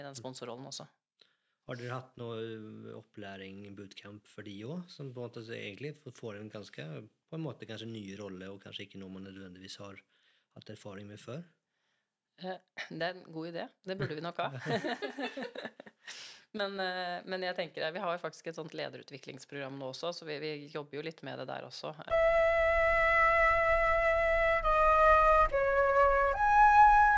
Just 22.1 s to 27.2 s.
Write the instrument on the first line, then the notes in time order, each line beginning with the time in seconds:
flute
22.10 E5
24.62 D#5
25.51 C#5
26.33 G#5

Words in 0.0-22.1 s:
i den sponsorrollen også. Har dere hatt noe eh, opplæring, bootcamp, for de òg, som på en måte egentlig får en ganske på en måte kanskje ny rolle, og kanskje ikke noe man nødvendigvis har hatt erfaring med før? Eh, det er en god idé. Det burde vi nok ha. Men, eh, men, jeg tenker, vi har faktisk et sånt lederutviklingsprogram nå også, så vi, vi jobber jo litt med det der også, mm.